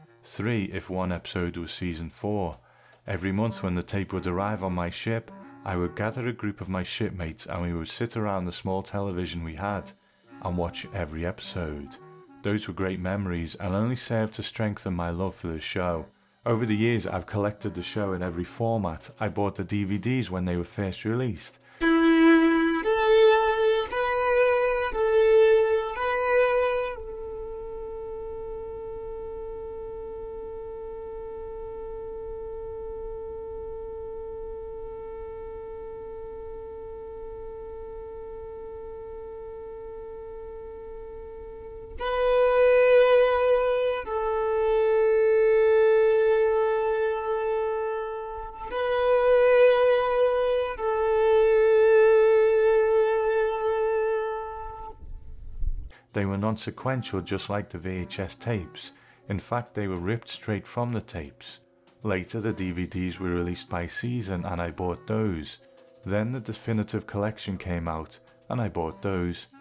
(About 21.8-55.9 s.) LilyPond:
\new Staff \with { instrumentName = "violin" } { \time 4/4 \tempo 4 = 58 e'4 a'4 b'4 a'4 | b'4 a'2.~ | a'1~ | a'1~ |
a'2.~ a'8 b'8~ | b'4. a'2~ a'8~ | a'2 b'2 | a'1 | }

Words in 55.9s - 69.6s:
They were non sequential, just like the VHS tapes. In fact, they were ripped straight from the tapes. Later, the DVDs were released by season and I bought those. Then the definitive collection came out and I bought those.